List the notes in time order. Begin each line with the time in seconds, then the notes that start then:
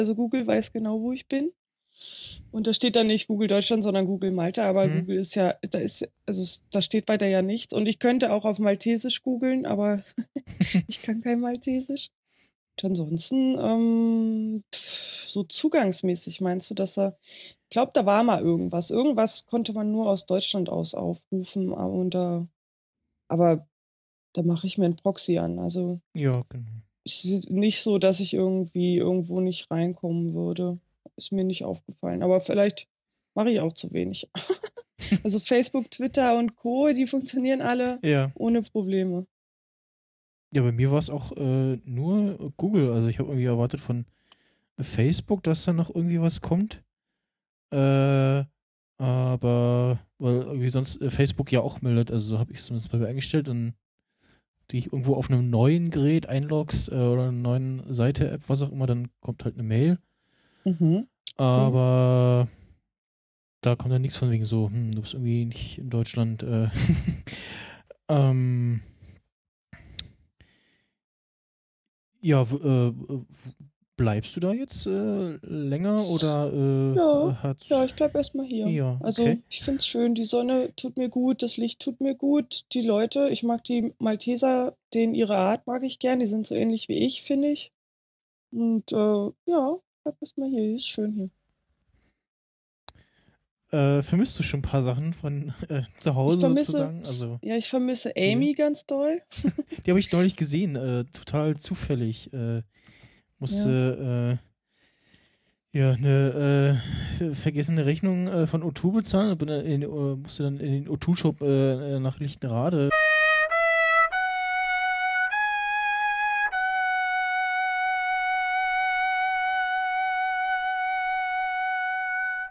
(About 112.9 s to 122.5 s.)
112.90 D#5
113.50 E5
114.11 F#5
115.30 G#5
116.51 F#5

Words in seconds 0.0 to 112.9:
Also Google weiß genau, wo ich bin. Und da steht dann nicht Google Deutschland, sondern Google Malta. Aber Mhm. Google ist ja, da ist, also da steht weiter ja nichts. Und ich könnte auch auf Maltesisch googeln, aber ich kann kein Maltesisch. Und ansonsten, ähm, so zugangsmäßig meinst du, dass er, ich glaube, da war mal irgendwas. Irgendwas konnte man nur aus Deutschland aus aufrufen, aber unter, aber da mache ich mir einen Proxy an. Also Ja, genau. es ist nicht so, dass ich irgendwie irgendwo nicht reinkommen würde. Ist mir nicht aufgefallen. Aber vielleicht mache ich auch zu wenig. also Facebook, Twitter und Co., die funktionieren alle Ja. ohne Probleme. Ja, bei mir war es auch äh, nur Google. Also ich habe irgendwie erwartet von Facebook, dass da noch irgendwie was kommt. Äh, aber weil irgendwie sonst äh, Facebook ja auch meldet, also so habe ich es zumindest bei mir eingestellt und die ich irgendwo auf einem neuen Gerät einloggst äh, oder einer neuen Seite, App, was auch immer, dann kommt halt eine Mail. Mhm. Aber da kommt dann nichts von wegen so, hm, du bist irgendwie nicht in Deutschland. Äh, ähm, ja, äh, bleibst du da jetzt äh, länger oder äh, Ja, hat, Ja, ich bleib erstmal hier. Ja, Also okay. ich find's schön, die Sonne tut mir gut, das Licht tut mir gut, die Leute, ich mag die Malteser, denen ihre Art mag ich gern, die sind so ähnlich wie ich, finde ich. Und äh, ja, bleib erstmal hier, ist schön hier. Äh, vermisst du schon ein paar Sachen von äh, zu Hause vermisse- sozusagen? Also Ja, ich vermisse Amy ganz doll. Die habe ich neulich gesehen, äh, total zufällig. Äh, musste äh, ja eine äh, vergessene Rechnung äh, von O2 bezahlen und bin in, äh, musste dann in den O2-Shop äh, nach Lichtenrade.